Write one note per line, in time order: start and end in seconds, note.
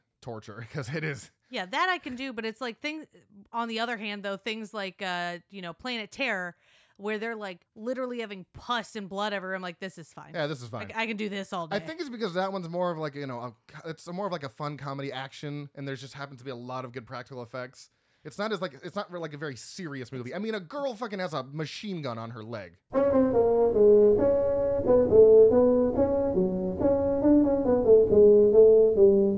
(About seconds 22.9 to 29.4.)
22.93 23.12 C#4
23.12 23.33 C4
23.33 23.73 A#3
23.73 24.16 G#3
24.18 24.83 C#4
24.86 25.07 B3
25.10 25.50 A3
25.50 25.93 B3
25.95 26.34 C#4
26.34 26.77 F#3
26.80 27.21 C#4
27.21 27.43 D4
27.43 27.65 C#4
27.65 27.84 B3
27.84 28.06 A3
28.10 28.53 G#3
28.53 28.96 A3
28.96 29.37 G3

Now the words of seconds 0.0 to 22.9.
torture because it is. yeah that i can do but it's like things on the other hand though things like uh you know planet terror where they're like literally having pus and blood everywhere i'm like this is fine Yeah, this is fine. I, I can do this all day I think it's because that one's more of like you know a, it's more of like a fun comedy action, and there's just happens to be a lot of good practical effects. It's not as like it's not like a very serious movie. I mean, a girl fucking has a machine gun on her leg.